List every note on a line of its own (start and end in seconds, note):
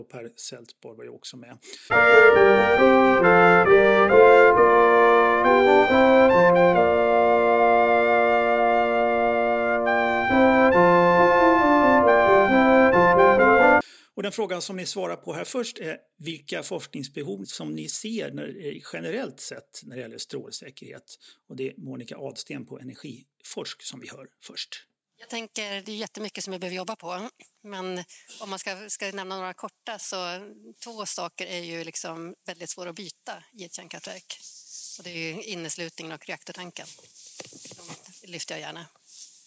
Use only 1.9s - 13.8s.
1.90 2.12 A#3
1.90 2.77 A#4
1.90 2.79 D5
1.90 2.34 F5
2.12 2.34 A3
2.34 2.56 G3
2.34 3.23 G5
2.57 2.77 A#3
2.77 3.19 C4
2.77 3.22 G4
2.77 3.68 C5
3.19 3.63 F3
3.19 3.66 A4
3.19 3.65 F5
3.65 4.09 G3
3.65 4.11 G4
3.65 4.08 A#4
3.65 4.09 D5
4.08 4.55 A3
4.08 5.65 F4
4.08 4.52 C5
4.08 4.53 F5
4.55 5.43 A#3
4.55 5.43 A#4
4.55 5.44 D5
5.43 5.87 B3
5.43 5.87 G4
5.43 6.29 G5
5.65 5.87 D4
5.87 6.33 C4
5.87 6.32 E4
5.87 6.75 C5
6.29 6.74 F3
6.29 10.29 F4
6.29 6.51 A5
6.54 6.74 G5
6.74 10.27 A#3
6.74 10.28 D5
6.74 9.83 F5
9.85 10.71 G5
10.29 10.73 C4
10.29 10.73 E4
10.29 11.60 C5
10.71 11.17 F3
10.71 12.50 F4
10.71 12.03 A5
11.18 11.39 F4
11.39 11.61 E4
11.60 11.82 D4
11.60 12.48 D5
11.82 12.02 C4
12.02 12.25 A#3
12.02 12.92 G5
12.26 12.48 G3
12.48 12.92 C4
12.48 12.93 E4
12.48 13.81 C5
12.92 13.15 F3
12.92 13.36 F4
12.92 13.14 A5
13.15 13.37 G3
13.15 13.38 G5
13.36 13.57 A3
13.36 13.58 C4
13.36 13.81 F5
13.57 13.79 B3
13.57 13.81 D4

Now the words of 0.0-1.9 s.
Per Seltborg var ju också med.